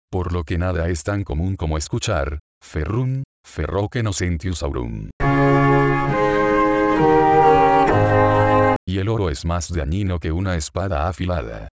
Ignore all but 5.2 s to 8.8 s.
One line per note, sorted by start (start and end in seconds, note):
5.20 6.08 C#3
5.20 6.09 F4
5.20 6.99 G#4
5.20 6.09 C#5
6.08 6.98 G#3
6.08 7.42 D#4
6.08 6.96 C5
6.96 7.88 D#3
6.96 7.87 G4
6.96 7.86 A#4
7.42 7.87 C#4
7.87 8.76 G#2
7.87 8.76 C4
7.87 8.76 D#4
7.87 8.76 G#4